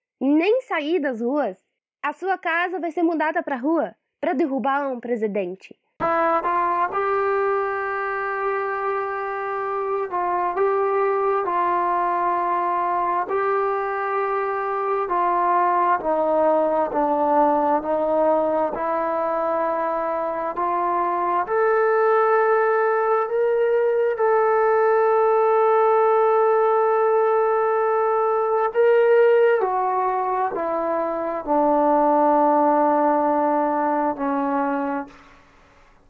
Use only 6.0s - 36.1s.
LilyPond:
\new Staff \with { instrumentName = "trombone" } { \time 4/4 \tempo 4 = 66 e'8 f'8 g'2.~ | g'8 f'8 g'4 f'2 | g'2 f'4 dis'4 | d'4 dis'4 e'2 |
f'4 a'2 ais'4 | a'1~ | a'4 ais'4 fis'4 e'4 | d'2. cis'4 | }